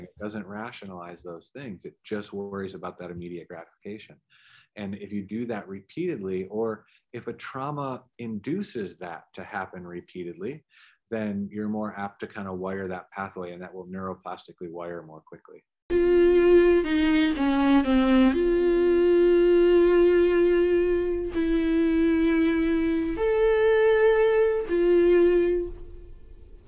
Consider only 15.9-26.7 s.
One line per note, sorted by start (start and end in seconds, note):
15.90 16.84 F4
16.84 17.33 D#4
17.36 17.84 C#4
17.84 18.33 C4
18.33 21.31 F4
21.34 23.17 E4
23.17 24.66 A4
24.69 25.68 F4